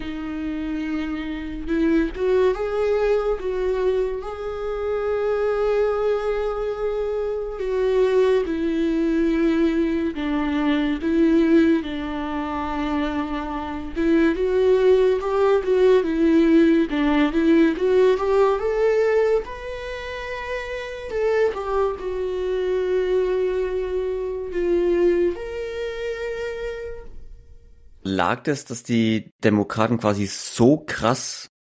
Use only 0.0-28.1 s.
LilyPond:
\new Staff \with { instrumentName = "viola" } { \time 4/4 \tempo 4 = 71 dis'2 e'8 fis'8 gis'4 | fis'4 gis'2.~ | gis'4 fis'4 e'2 | d'4 e'4 d'2~ |
d'8 e'8 fis'4 g'8 fis'8 e'4 | d'8 e'8 fis'8 g'8 a'4 b'4~ | b'4 a'8 g'8 fis'2~ | fis'4 f'4 ais'2 | }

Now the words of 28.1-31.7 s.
lag es, dass die Demokraten quasi so krass